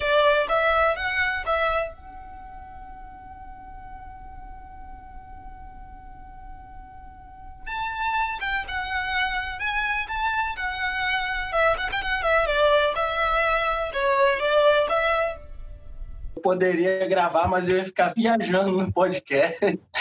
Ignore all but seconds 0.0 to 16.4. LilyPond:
\new Staff \with { instrumentName = "violin" } { \time 4/4 \tempo 4 = 125 d''4 e''4 fis''4 e''4 | fis''1~ | fis''1~ | fis''1 |
a''4. g''8 fis''2 | gis''4 a''4 fis''2 | e''8 fis''16 g''16 fis''8 e''8 d''4 e''4~ | e''4 cis''4 d''4 e''4 | }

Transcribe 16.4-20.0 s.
poderia gravar, mas eu ia ficar viajando no podcast.